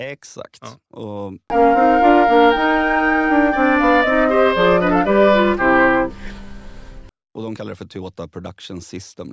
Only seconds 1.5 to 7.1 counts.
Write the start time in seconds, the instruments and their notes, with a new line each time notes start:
1.50 bassoon A#3, clarinet C#4, oboe A#4, flute F5
1.74 bassoon C4, clarinet D#4
2.01 bassoon D4, clarinet F4
2.27 bassoon A#3, clarinet D4
2.50 clarinet D#4, bassoon D#4, flute G5
3.29 bassoon D4
3.51 bassoon C4, clarinet D4, oboe D5
3.78 bassoon B3, flute F5
4.02 bassoon C4, clarinet D#4, flute D#5
4.29 clarinet G4, oboe C5
4.55 bassoon F3, clarinet G#4, flute D5
4.80 clarinet D4, oboe B4, flute D#5
4.90 oboe A4, flute F5
5.04 bassoon G3, clarinet G4, oboe B4, flute D5
5.33 clarinet F4
5.57 bassoon C3, clarinet E4, oboe G4, flute C5